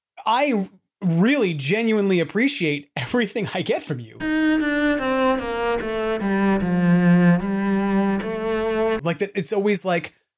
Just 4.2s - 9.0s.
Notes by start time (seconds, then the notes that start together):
4.20 D#4
4.60 D4
4.98 C4
5.39 A#3
5.81 A3
6.20 G3
6.61 F3
7.40 G3
8.21 A3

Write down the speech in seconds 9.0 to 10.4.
Like that it's always like